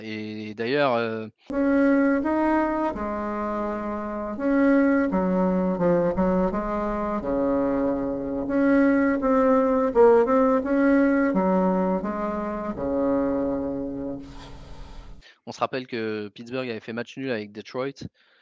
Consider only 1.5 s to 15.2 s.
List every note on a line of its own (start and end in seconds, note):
1.50 2.21 C#4
2.22 2.94 D#4
2.94 4.37 G#3
4.37 5.08 C#4
5.10 5.78 F#3
5.78 6.13 F3
6.15 6.51 F#3
6.51 7.21 G#3
7.21 8.46 C#3
8.47 9.19 C#4
9.20 9.92 C4
9.94 10.25 A#3
10.25 10.61 C4
10.63 11.33 C#4
11.33 12.02 F#3
12.02 12.73 G#3
12.75 14.18 C#3